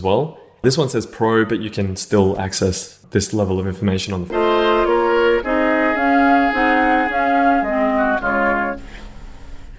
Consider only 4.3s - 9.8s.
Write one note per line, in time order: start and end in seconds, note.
4.30 4.85 A3
4.30 5.41 F4
4.30 4.86 C5
4.30 4.85 D#5
4.85 5.41 A#3
4.85 5.43 A#4
4.85 5.41 C#5
5.43 5.94 C4
5.43 5.95 D#4
5.43 7.93 G#4
5.43 5.96 D#5
5.94 6.50 C#4
5.94 6.51 C#4
5.94 6.52 F5
6.52 7.08 C4
6.52 7.08 D#4
6.52 7.09 F#5
7.08 7.61 C#4
7.08 7.65 C#4
7.08 7.63 F5
7.61 8.17 G#3
7.61 8.18 C4
7.61 8.19 D#5
7.97 8.21 F#4
8.18 8.76 C#3
8.18 8.74 G#3
8.18 8.76 F4
8.18 8.79 C#5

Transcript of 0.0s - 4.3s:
well. This one says pro, but you can still access this level of information on the